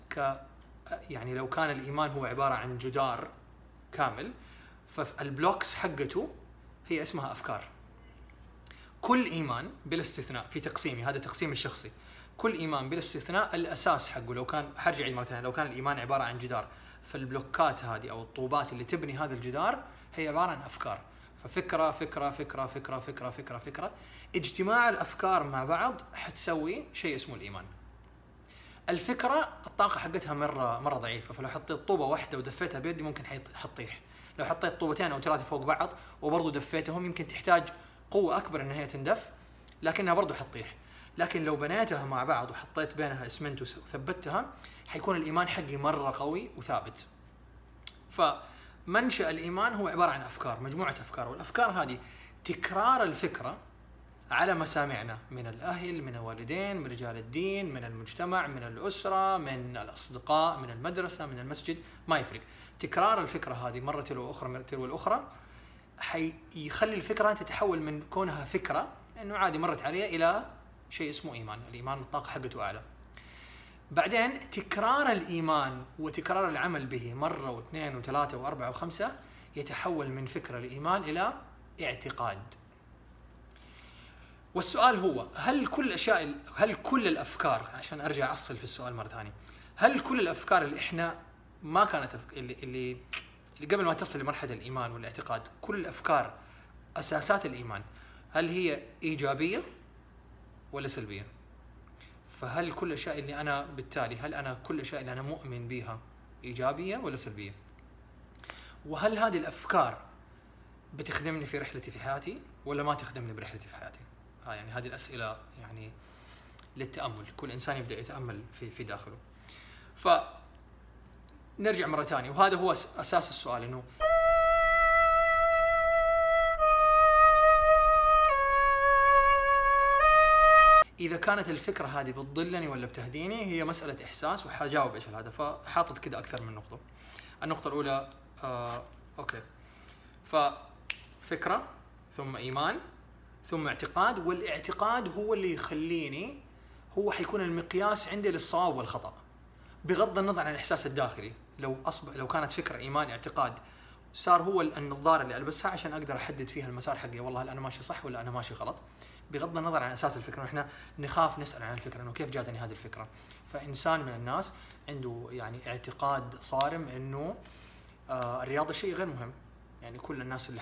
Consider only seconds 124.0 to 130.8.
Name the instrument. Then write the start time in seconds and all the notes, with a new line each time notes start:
flute
124.00 E5
126.57 D#5
128.29 C#5
130.00 D#5